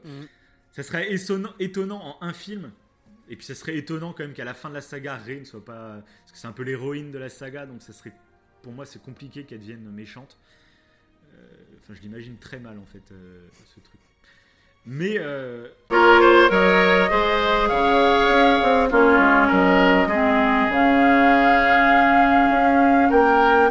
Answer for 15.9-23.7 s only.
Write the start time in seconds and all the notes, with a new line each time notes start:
15.90 A#3 F4 A#4 C#5
16.20 C5
16.48 F#3 A#4 C#5 D#5
17.09 G#3 G#4 C5
17.68 C#3 C#5 F5
18.28 C#4
18.62 C4
18.89 A#3 C#4 F4 C#5
19.18 G#3
19.47 F#3 A#4 D#5
20.07 G#3 C4 G#4
20.69 C#3 C#4 F5
22.50 C#4
23.09 A#3 A#4 G5